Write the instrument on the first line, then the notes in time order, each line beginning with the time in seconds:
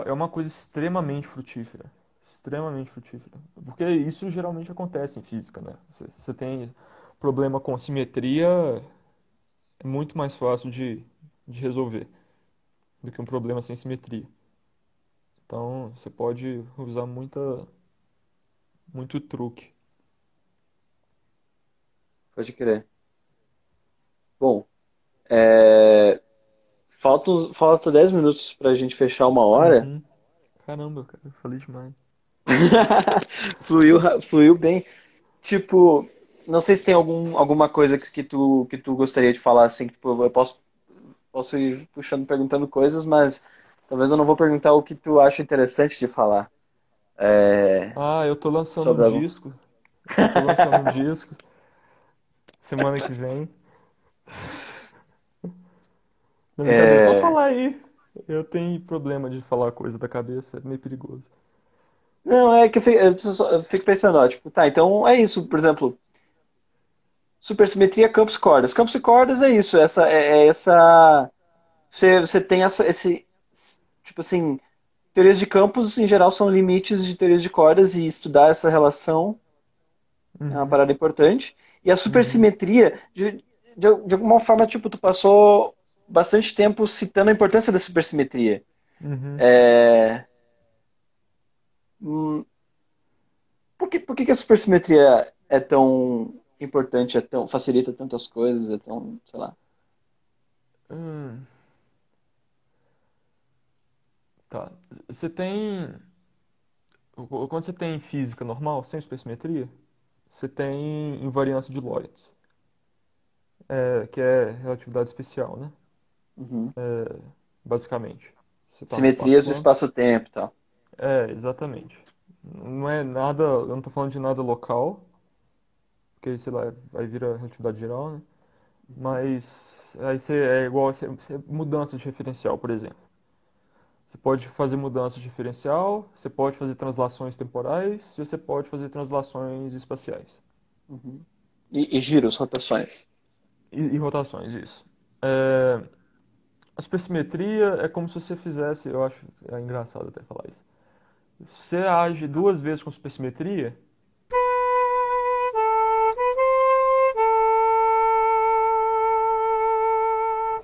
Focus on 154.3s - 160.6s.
saxophone
154.31 B4
155.52 A4
156.15 B4
156.35 C5
157.14 A4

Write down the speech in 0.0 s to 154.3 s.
é uma coisa extremamente frutífera. Extremamente frutífera. Porque isso geralmente acontece em física, né? Você, você tem problema com simetria, é muito mais fácil de, de resolver do que um problema sem simetria. Então, você pode usar muita, muito truque. Pode crer. Bom, é, faltam, falta 10 minutos pra gente fechar uma hora. Uhum. Caramba, cara, eu falei demais. Fluiu, fluiu bem. Tipo, não sei se tem algum, alguma coisa que, que tu, que tu gostaria de falar, assim, tipo, eu posso, posso ir puxando, perguntando coisas, mas talvez eu não vou perguntar o que tu acha interessante de falar. É, Ah, eu tô lançando um algum... disco. Eu tô lançando um disco semana que vem. Na brincadeira, pode É, falar aí. Eu tenho problema de falar coisa da cabeça, é meio perigoso. Não, é que eu fico, eu fico pensando, ó, tipo, tá, então é isso, por exemplo, supersimetria, campos e cordas. Campos e cordas é isso, essa é, é essa você, você tem essa esse tipo assim, teorias de campos em geral são limites de teorias de cordas e estudar essa relação é uma Uhum, parada importante. E a uhum, supersimetria, de, de, de alguma forma, tipo, tu passou bastante tempo citando a importância da supersimetria. uhum. É, hum, por que, por que a supersimetria é tão importante, é tão, facilita tantas coisas, é tão, sei lá. Hum, tá. Você tem. Quando você tem física normal, sem supersimetria, você tem invariância de Lorentz, é, que é relatividade especial, né? Uhum. Basicamente. Você está no Simetrias do espaço-tempo. e tal. É, exatamente. Não é nada, eu não tô falando de nada local, porque, sei lá, vai vir a relatividade geral, né? Mas aí você é igual a você- você- mudança de referencial, por exemplo. Você pode fazer mudança de referencial, você pode fazer translações temporais e você pode fazer translações espaciais. Uhum. E, e giros, rotações. E, e rotações, isso. É, a supersimetria é como se você fizesse, eu acho é engraçado até falar isso. Se você age duas vezes com supersimetria,